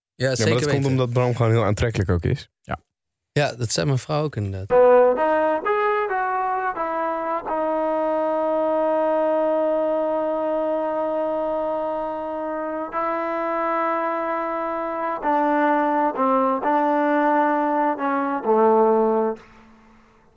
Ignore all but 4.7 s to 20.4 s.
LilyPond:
\new Staff \with { instrumentName = "trombone" } { \time 4/4 \tempo 4 = 131 b4 dis'4 gis'4 fis'4~ | fis'8 e'4. dis'2~ | dis'1~ | dis'1~ |
dis'2 e'2~ | e'2. d'4~ | d'4 c'4 d'2~ | d'4 cis'4 a2 | }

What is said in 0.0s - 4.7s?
Ja, Ja, zeker maar dat weten. komt omdat Bram gewoon heel aantrekkelijk ook is. Ja, dat zei mijn vrouw ook inderdaad.